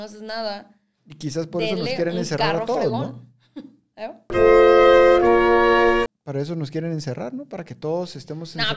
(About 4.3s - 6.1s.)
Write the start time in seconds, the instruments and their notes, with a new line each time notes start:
4.30 tuba A3, horn F4, violin C5, oboe D#5
5.20 tuba A#3, violin A#4, oboe C#5